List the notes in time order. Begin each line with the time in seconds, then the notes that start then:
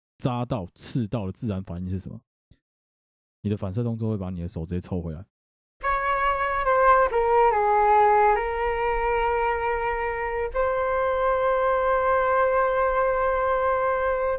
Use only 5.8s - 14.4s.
5.83 C#5
6.65 C5
7.11 A#4
7.51 G#4
8.35 A#4
10.54 C5